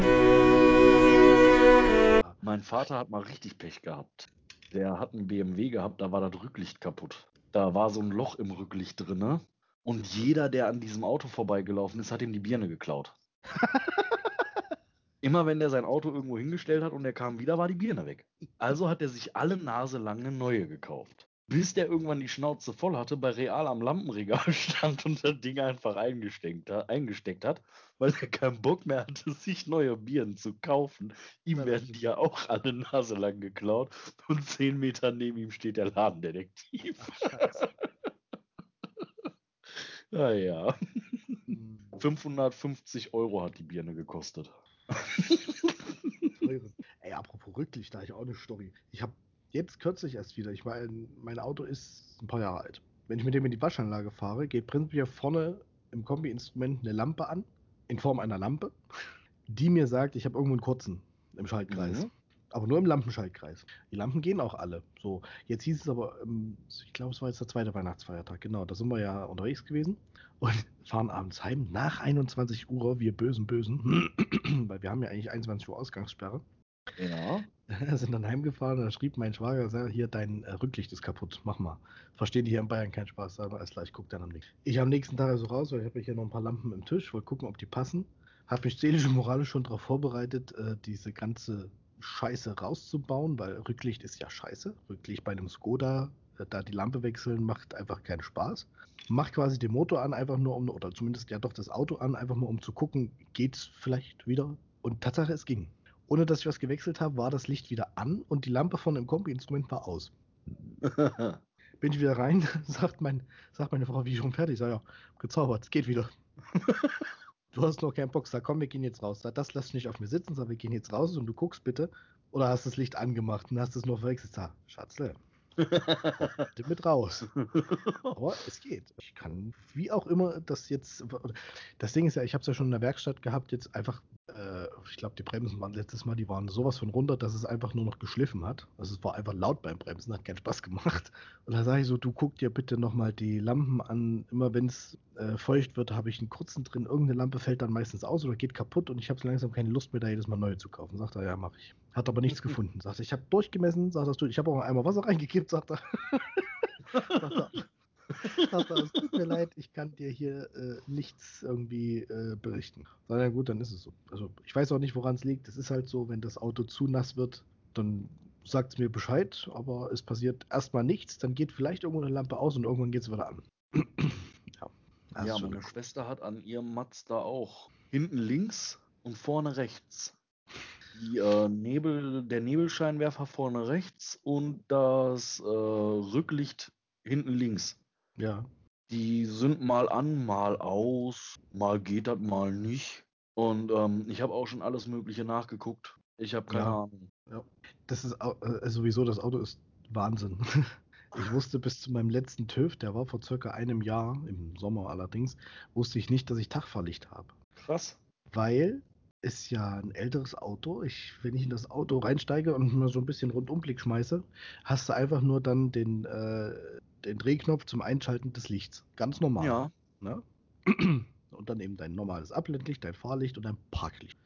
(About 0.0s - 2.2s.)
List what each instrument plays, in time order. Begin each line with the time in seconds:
0.00 cello B2, viola D#4, violin F#4 B4
1.48 cello B3
1.87 cello A3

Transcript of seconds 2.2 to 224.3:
mein Vater hat mal richtig Pech gehabt. Der hat einen BMW gehabt, da war das Rücklicht kaputt. Da war so ein Loch im Rücklicht drin. Und jeder, der an diesem Auto vorbeigelaufen ist, hat ihm die Birne geklaut. Immer wenn der sein Auto irgendwo hingestellt hat und er kam wieder, war die Birne weg. Also hat er sich alle Nase lang eine neue gekauft. Bis der irgendwann die Schnauze voll hatte, bei Real am Lampenregal stand und das Ding einfach eingesteckt, eingesteckt hat, weil er keinen Bock mehr hatte, sich neue Birnen zu kaufen. Ihm ja, werden die ja auch alle Nase lang geklaut und zehn Meter neben ihm steht der Ladendetektiv. naja. 550 Euro hat die Birne gekostet. Ey, apropos Rücklicht, da habe ich auch eine Story. Ich habe jetzt kürzlich erst wieder, ich meine, mein Auto ist ein paar Jahre alt. Wenn ich mit dem in die Waschanlage fahre, geht prinzipiell vorne im Kombi-Instrument eine Lampe an, in Form einer Lampe, die mir sagt, ich habe irgendwo einen kurzen im Schaltkreis. Mhm. Aber nur im Lampenschaltkreis. Die Lampen gehen auch alle. So, jetzt hieß es aber, ähm, ich glaube, es war jetzt der zweite Weihnachtsfeiertag. Genau, da sind wir ja unterwegs gewesen und fahren abends heim nach 21 Uhr, wir bösen Bösen, weil wir haben ja eigentlich 21 Uhr Ausgangssperre. Ja. sind dann heimgefahren und da schrieb mein Schwager, hier, dein äh, Rücklicht ist kaputt, mach mal. Verstehen die hier in Bayern keinen Spaß, aber alles klar, ich guck dann am nächsten. Ich am nächsten Tag also raus, weil ich habe hier noch ein paar Lampen im Tisch, wollte gucken, ob die passen. Habe mich seelisch und moralisch schon darauf vorbereitet, äh, diese ganze Scheiße rauszubauen, weil Rücklicht ist ja scheiße. Rücklicht bei einem Skoda, äh, da die Lampe wechseln, macht einfach keinen Spaß. Macht quasi den Motor an, einfach nur um, oder zumindest ja doch das Auto an, einfach mal um zu gucken, geht's vielleicht wieder? Und Tatsache, es ging. Ohne dass ich was gewechselt habe, war das Licht wieder an und die Lampe von dem Kombi-Instrument war aus. Bin ich wieder rein, sagt, mein, sagt meine Frau, wie ich schon fertig? Ich sage, ja, gezaubert, es geht wieder. du hast noch keinen Bock, sag komm, wir gehen jetzt raus. Sag, das lass nicht auf mir sitzen, sag, wir gehen jetzt raus und du guckst bitte. Oder hast das Licht angemacht und hast es nur verwechselt. Sag, Schatzle, mit raus. Aber es geht. Ich kann, wie auch immer, das jetzt. Das Ding ist ja, ich habe es ja schon in der Werkstatt gehabt, jetzt einfach, äh, ich glaube, die Bremsen waren letztes Mal, die waren sowas von runter, dass es einfach nur noch geschliffen hat. Also es war einfach laut beim Bremsen, hat keinen Spaß gemacht. Und da sage ich so, du guck dir bitte nochmal die Lampen an. Immer wenn es äh, feucht wird, habe ich einen kurzen drin. Irgendeine Lampe fällt dann meistens aus oder geht kaputt und ich habe langsam keine Lust mehr, da jedes Mal neue zu kaufen. Sagt er, ja, mache ich. Hat aber nichts gefunden. Sagt er, ich habe durchgemessen, sagt er, ich habe auch einmal Wasser reingekippt, sagt er. sagt er. Er, es tut mir leid, ich kann dir hier äh, nichts irgendwie äh, berichten. Er, gut, dann ist es so. Also ich weiß auch nicht, woran es liegt. Es ist halt so, wenn das Auto zu nass wird, dann sagt es mir Bescheid, aber es passiert erstmal nichts, dann geht vielleicht irgendwo eine Lampe aus und irgendwann geht es wieder an. ja, ja meine Schwester hat an ihrem Mazda auch hinten links und vorne rechts die, äh, Nebel, der Nebelscheinwerfer vorne rechts und das äh, Rücklicht hinten links. Ja. Die sind mal an, mal aus, mal geht das, mal nicht. Und ähm, ich habe auch schon alles Mögliche nachgeguckt. Ich habe keine ja. Ahnung. Ja. Das ist äh, sowieso, das Auto ist Wahnsinn. Ich wusste bis zu meinem letzten TÜV, der war vor circa einem Jahr, im Sommer allerdings, wusste ich nicht, dass ich Tagfahrlicht habe. Krass. Weil ist ja ein älteres Auto. Ich, wenn ich in das Auto reinsteige und mal so ein bisschen Rundumblick schmeiße, hast du einfach nur dann den, äh, den Drehknopf zum Einschalten des Lichts. Ganz normal. Ja. Ne? Und dann eben dein normales Abblendlicht, dein Fahrlicht und dein Parklicht.